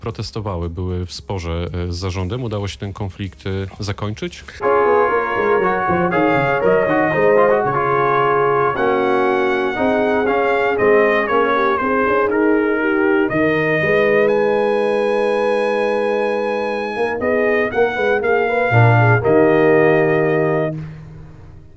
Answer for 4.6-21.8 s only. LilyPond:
<<
  \new Staff \with { instrumentName = "trumpet" } { \time 4/4 \tempo 4 = 119 cis''2. f''4 | dis''2 cis''2~ | cis''16 fis''2. f''8.~ | f''16 dis''4 cis''4 c''4 ais'8.~ |
ais'4~ ais'16 dis''2 gis''8.~ | gis''1~ | gis''4 dis''4 fis''4 f''4~ | f''4 dis''2. | }
  \new Staff \with { instrumentName = "horn" } { \time 4/4 gis'4 ais'4. c''8 cis''4~ | cis''4 c''4 gis'2~ | gis'16 fis'2 gis'4.~ gis'16~ | gis'4.~ gis'16 g'8 gis'4.~ gis'16~ |
gis'16 g'4 ais'4 b'4.~ b'16~ | b'1~ | b'8 ais'8 gis'4 ais'8 b'8 gis'8 b'8 | ais'8 gis'8 g'2. | }
  \new Staff \with { instrumentName = "trombone" } { \time 4/4 f'2 fis'4 gis'4 | ais'8 fis'8 dis'8 f'16 fis'8 f'4.~ f'16~ | f'16 cis'2 dis'4 cis'8.~ | cis'16 c'4 cis'4 dis'4.~ dis'16~ |
dis'1~ | dis'1~ | dis'1 | d'4 ais2. | }
  \new Staff \with { instrumentName = "tuba" } { \time 4/4 cis'8 b8 ais8 gis8 fis8 f8 dis8 cis8 | fis8 dis8 gis4 cis2~ | cis16 ais2 c'4 cis'8.~ | cis'16 gis4 ais4 c'8 cis'8 dis'8.~ |
dis'4~ dis'16 dis4 gis4.~ gis16~ | gis1~ | gis8 ais8 b4 ais8 gis8 ais4 | ais,4 dis2. | }
>>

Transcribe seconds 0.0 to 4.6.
protestowały, były w sporze e, z zarządem. Udało się ten konflikt zakończyć?